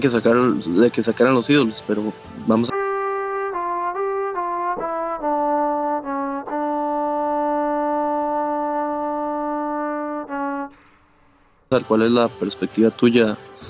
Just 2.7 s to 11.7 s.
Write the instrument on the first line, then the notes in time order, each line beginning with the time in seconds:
trombone
2.70 G4
3.53 F4
3.94 G4
4.35 F4
4.79 E4
5.20 D4
6.02 C#4
6.49 D4
10.27 C#4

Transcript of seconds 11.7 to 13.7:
a ver cuál es la perspectiva tuya